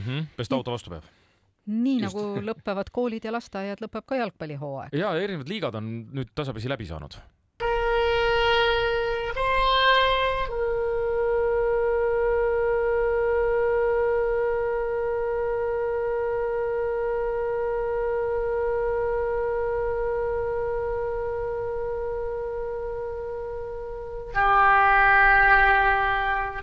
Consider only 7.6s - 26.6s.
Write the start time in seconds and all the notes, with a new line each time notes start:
7.60 A#4
9.35 C5
10.48 A#4
24.34 G4